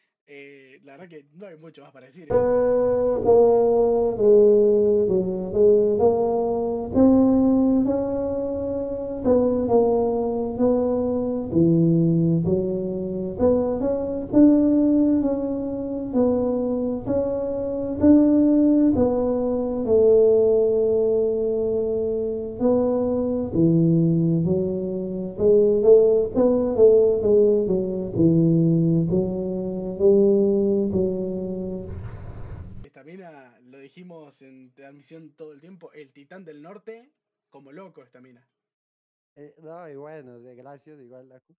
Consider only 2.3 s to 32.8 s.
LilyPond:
\new Staff \with { instrumentName = "tuba" } { \time 4/4 \tempo 4 = 65 b4 ais4 gis4 fis8 gis8 | ais4 c'4 cis'4. b8 | ais4 b4 e4 fis4 | b8 cis'8 d'4 cis'4 b4 |
cis'4 d'4 b4 a4~ | a2 b4 e4 | fis4 gis8 a8 b8 a8 gis8 fis8 | e4 fis4 g4 fis4 | }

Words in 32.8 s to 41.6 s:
Estamina, lo dijimos en transmisión todo el tiempo, el titán del norte, como loco Estamina. Eh, no, y bueno, de gracias, igual